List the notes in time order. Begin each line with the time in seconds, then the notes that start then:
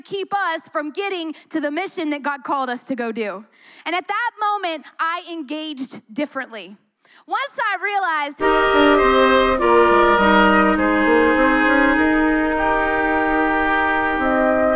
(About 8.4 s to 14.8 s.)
8.40 D#4 G4 A#4 D#5
8.72 D4
8.97 C4 C5
9.58 A#3 F4 A#4 D5
9.90 G#3
10.17 G3 D#4 D#5
10.77 G#3 G#4 C5
11.05 A#3
11.35 C4
11.66 C#4
11.96 D#4 A#4
12.57 G4
14.19 C4 D#5